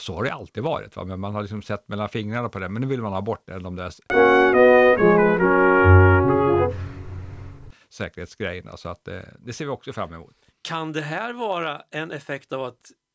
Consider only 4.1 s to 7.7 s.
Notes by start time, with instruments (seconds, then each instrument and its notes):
4.10 tuba A#3, trombone C#4, horn F#4, trumpet F#5
4.52 tuba B3, trombone B3, trumpet D#5
4.96 tuba F3, trombone G#3, horn G#4, trumpet C#5
5.17 trumpet B4
5.38 tuba F#3, trombone C#4, horn F#4, trumpet A#4
5.82 tuba F#2
6.23 tuba C#3, trumpet G#4
6.46 horn F4
6.57 trombone B3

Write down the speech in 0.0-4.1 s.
Så har det alltid varit, va? men man har liksom sett mellan fingrarna på det. Men nu vill man ha bort det, de där